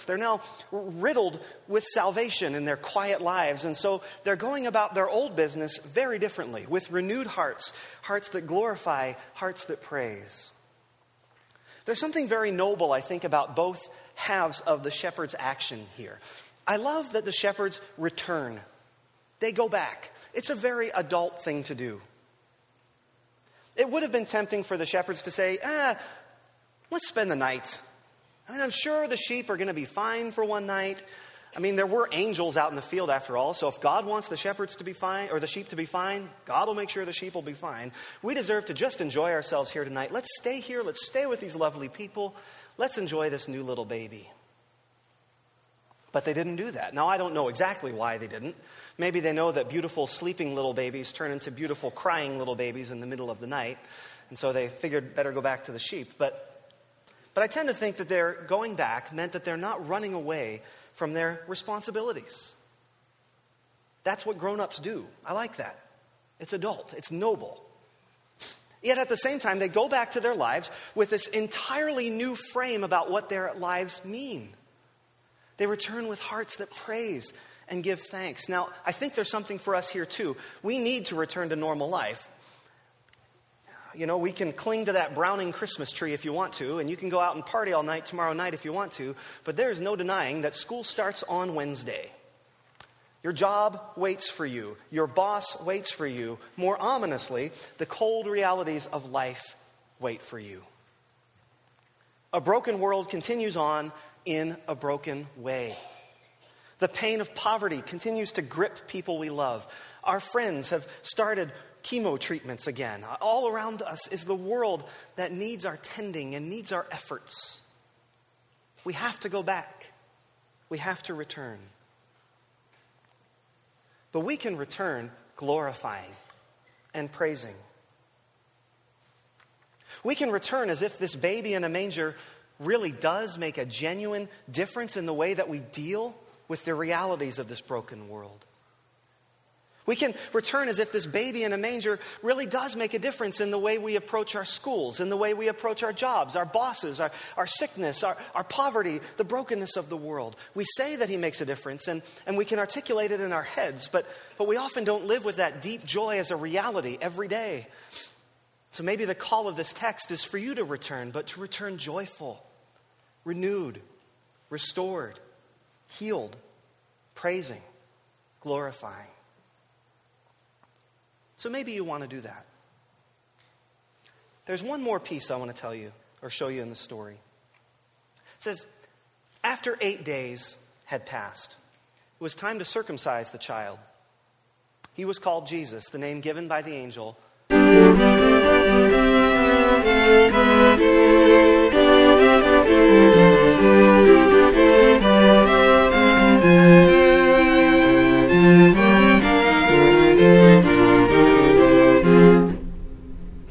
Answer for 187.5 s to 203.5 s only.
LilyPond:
<<
  \new Staff \with { instrumentName = "violin" } { \time 4/4 \tempo 4 = 128 g'4 d''2 e''4~ | e''4 f''4 e''4 c''4~ | c''4 d''4 e''8 d''8 c''4~ | c''4 b'4 g'4 c''4 |
d''4 e''4 f''4 gis''4 | g''2. a''4 | g''4 f''2 c''4 | ais'2 c''4 gis'4 | }
  \new Staff \with { instrumentName = "violin" } { \time 4/4 d'4 g'2.~ | g'4 a'4 b'4 a'4~ | a'4 g'2 a'4~ | a'4 g'2 a'4 |
b'4 c''2.~ | c''1 | cis''4 ais'2 a'4 | f'4 g'2 f'4 | }
  \new Staff \with { instrumentName = "viola" } { \time 4/4 b8 a8 b8 c'8 d'8 b8 c'4~ | c'2 b4 e'4~ | e'4 d'4 c'8 d'8 e'4 | d'2 e'8 d'8 e'8 c'8 |
g'2 c'4 f'4~ | f'4 e'2 f'4 | ais8 c'8 d'8 dis'8 f'4. dis'8 | d'4 dis'4 e'4 c'4 | }
  \new Staff \with { instrumentName = "cello" } { \time 4/4 g8 fis8 g8 a8 b8 g8 c'4 | b4 a4 gis4 a4~ | a4 b4 c'8 b8 a8 g8 | f8 d8 g4 c'8 b8 a4 |
g4 c'4 gis8 g8 f4 | c'2 c4 f4 | g4 ais4 d8 dis8 f4 | ais,4 dis8 cis8 c4 f4 | }
>>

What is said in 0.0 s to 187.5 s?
They're now riddled with salvation in their quiet lives. And so they're going about their old business very differently, with renewed hearts, hearts that glorify, hearts that praise. There's something very noble, I think, about both halves of the shepherd's action here. I love that the shepherds return, they go back. It's a very adult thing to do. It would have been tempting for the shepherds to say, ah, let's spend the night. I mean, I'm sure the sheep are going to be fine for one night. I mean, there were angels out in the field after all, so if God wants the shepherds to be fine, or the sheep to be fine, God will make sure the sheep will be fine. We deserve to just enjoy ourselves here tonight. Let's stay here. Let's stay with these lovely people. Let's enjoy this new little baby. But they didn't do that. Now, I don't know exactly why they didn't. Maybe they know that beautiful sleeping little babies turn into beautiful crying little babies in the middle of the night, and so they figured better go back to the sheep. But, but I tend to think that their going back meant that they're not running away from their responsibilities. That's what grown ups do. I like that. It's adult, it's noble. Yet at the same time, they go back to their lives with this entirely new frame about what their lives mean. They return with hearts that praise and give thanks. Now, I think there's something for us here too. We need to return to normal life. You know, we can cling to that Browning Christmas tree if you want to, and you can go out and party all night tomorrow night if you want to, but there is no denying that school starts on Wednesday. Your job waits for you. Your boss waits for you. More ominously, the cold realities of life wait for you. A broken world continues on in a broken way. The pain of poverty continues to grip people we love. Our friends have started chemo treatments again. All around us is the world that needs our tending and needs our efforts. We have to go back, we have to return. But we can return glorifying and praising. We can return as if this baby in a manger really does make a genuine difference in the way that we deal with the realities of this broken world. We can return as if this baby in a manger really does make a difference in the way we approach our schools, in the way we approach our jobs, our bosses, our, our sickness, our, our poverty, the brokenness of the world. We say that he makes a difference and, and we can articulate it in our heads, but, but we often don't live with that deep joy as a reality every day. So maybe the call of this text is for you to return, but to return joyful, renewed, restored, healed, praising, glorifying. So maybe you want to do that. There's one more piece I want to tell you or show you in the story. It says, After eight days had passed, it was time to circumcise the child. He was called Jesus, the name given by the angel